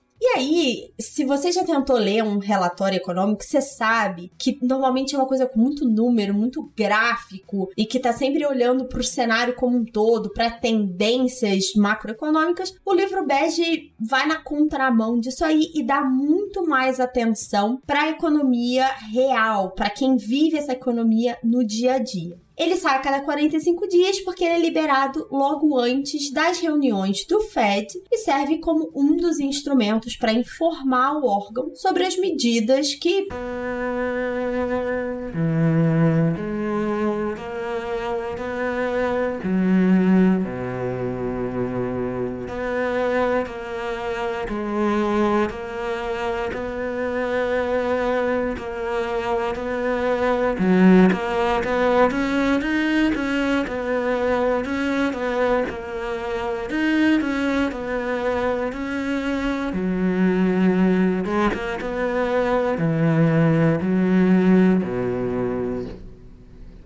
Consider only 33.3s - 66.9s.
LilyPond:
\new Staff \with { instrumentName = "cello" } { \time 4/4 \tempo 4 = 59 b2 e4 gis4 | ais4 b4 fis4 b,4~ | b,4 b4 ais4 gis4 | ais4 b2 ais4 |
b4 fis8 ais8 b8 cis'8 dis'8 cis'8 | b4 cis'8 b8 ais4 dis'8 cis'8 | b4 cis'4 fis4. gis16 ais16 | b4 e4 fis4 b,4 | }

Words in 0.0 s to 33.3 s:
E aí, se você já tentou ler um relatório econômico, você sabe que normalmente é uma coisa com muito número, muito gráfico e que tá sempre olhando para o cenário como um todo, para tendências macroeconômicas. O livro bege vai na contramão disso aí e dá muito mais atenção para a economia real, para quem vive essa economia no dia a dia. Ele sai a cada 45 dias porque ele é liberado logo antes das reuniões do Fed e serve como um dos instrumentos para informar o órgão sobre as medidas que